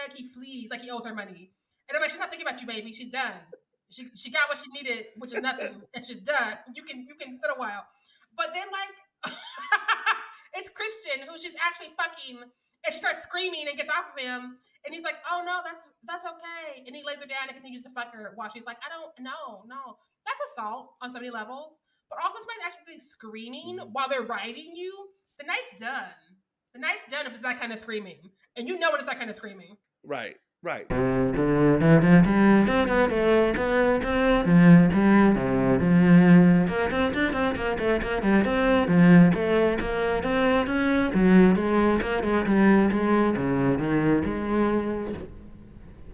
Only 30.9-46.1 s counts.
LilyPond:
\new Staff \with { instrumentName = "cello" } { \time 4/4 \tempo 4 = 135 c4 d4 e8 f8 g4 | c'8 b8 a4 b4 c'4 | f4 g4 c4 f4~ | f4 ais8 c'8 d'8 c'8 ais8 a8 |
ais8 g8 c'4 f4 a4 | ais4 c'4 cis'4 fis4 | gis4 ais8 gis8 g4 gis4 | cis4 dis4 gis2 | }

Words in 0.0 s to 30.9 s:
He flees like he owes her money, and I'm like, she's not thinking about you, baby. She's done. She she got what she needed, which is nothing, and she's done. You can you can sit a while, but then like it's Christian who she's actually fucking and she starts screaming and gets off of him. And he's like oh no that's that's okay. And he lays her down and continues to fuck her while she's like i don't no no. That's assault on so many levels. But also somebody's actually screaming Mhm. while they're riding you. The night's done. The night's done if it's that kind of screaming. And you know when it's that kind of screaming. Right, right.